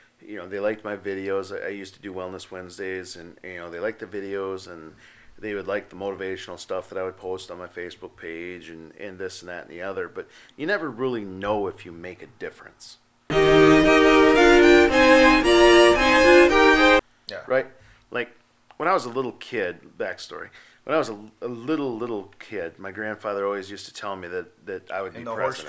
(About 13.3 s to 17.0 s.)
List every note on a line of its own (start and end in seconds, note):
13.30 13.83 D#3
13.30 13.84 D#4
13.30 13.84 G4
13.30 14.35 D#5
13.83 14.36 D#4
13.83 14.36 G4
13.83 14.90 A#4
14.35 14.88 D4
14.35 14.89 F4
14.35 14.61 F5
14.62 14.88 G5
14.88 15.41 C4
14.88 15.42 D#4
14.88 15.43 C5
14.88 15.43 G#5
15.41 15.94 A#3
15.41 15.95 F4
15.41 15.98 D5
15.41 15.95 A#5
15.94 16.21 C4
15.94 16.24 D#4
15.94 16.49 C5
15.94 16.48 G#5
16.23 16.48 D4
16.23 16.50 F4
16.48 16.99 D#4
16.48 16.76 G4
16.48 16.76 A#4
16.48 16.99 G5
16.76 16.99 G#4
16.76 16.99 C5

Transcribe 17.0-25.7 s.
Yeah. right? Like when I was a little kid, backstory. When I was a, a little little kid, my grandfather always used to tell me that that I would In be the president.